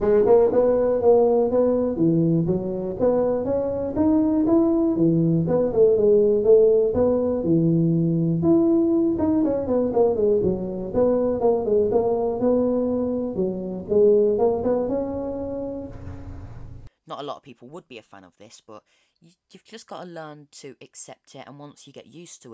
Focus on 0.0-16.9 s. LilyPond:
\new Staff \with { instrumentName = "tuba" } { \time 4/4 \tempo 4 = 121 gis8 ais8 b4 ais4 b4 | e4 fis4 b4 cis'4 | dis'4 e'4 e4 b8 a8 | gis4 a4 b4 e4~ |
e4 e'4. dis'8 cis'8 b8 | ais8 gis8 fis4 b4 ais8 gis8 | ais4 b2 fis4 | gis4 ais8 b8 cis'2 | }